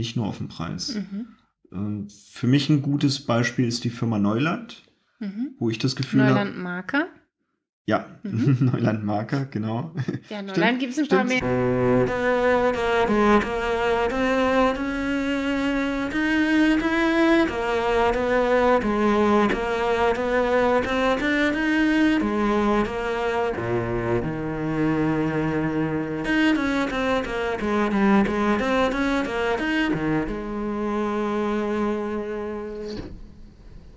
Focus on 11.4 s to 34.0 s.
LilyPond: \new Staff \with { instrumentName = "cello" } { \time 4/4 \tempo 4 = 89 b,4 b4 ais8 gis8 ais4 | c'4 cis'2 dis'4 | e'4 ais4 b4 gis4 | ais4 b4 c'8 d'8 dis'4 |
gis4 ais4 ais,4 dis4~ | dis2 dis'8 cis'8 c'8 ais8 | gis8 g8 gis8 c'8 cis'8 ais8 dis'8 dis8 | gis1 | }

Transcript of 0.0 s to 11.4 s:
nicht nur auf den Preis. Mhm. Ähm, Für mich ein gutes Beispiel ist die Firma Neuland, Mhm. wo ich das Gefühl habe. Neuland Marker. Ja, Mhm. Neuland Marker, genau. Ja, Neuland gibt es ein paar stimmt.